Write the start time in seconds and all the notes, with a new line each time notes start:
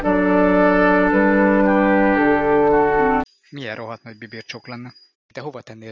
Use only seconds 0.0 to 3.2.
0.00 F#3 D4 A4 D5
1.11 G3 B4
1.65 G4
2.16 D3 A4
2.71 F#4
2.97 C4